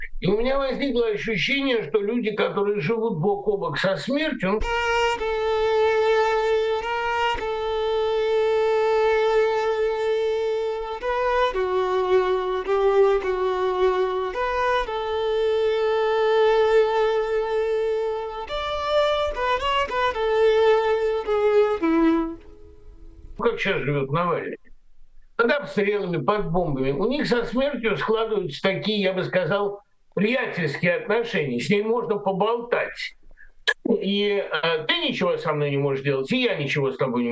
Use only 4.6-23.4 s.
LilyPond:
\new Staff \with { instrumentName = "violin" } { \time 4/4 \tempo 4 = 108 ais'4 a'2. | ais'4 a'2.~ | a'2.~ a'8 b'8~ | b'8 fis'2 g'4 fis'8~ |
fis'4. b'4 a'4.~ | a'1~ | a'4 d''4. b'8 cis''8 b'8 | a'2 gis'4 e'4 | }